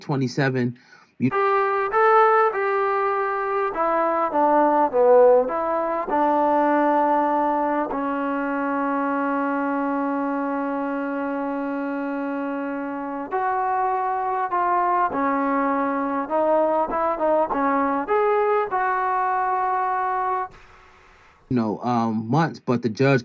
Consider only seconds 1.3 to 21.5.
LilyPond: \new Staff \with { instrumentName = "trombone" } { \time 4/4 \tempo 4 = 100 g'4 a'4 g'2 | e'4 d'4 b4 e'4 | d'2. cis'4~ | cis'1~ |
cis'1 | fis'2 f'4 cis'4~ | cis'4 dis'4 e'8 dis'8 cis'4 | gis'4 fis'2. | }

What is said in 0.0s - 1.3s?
27 you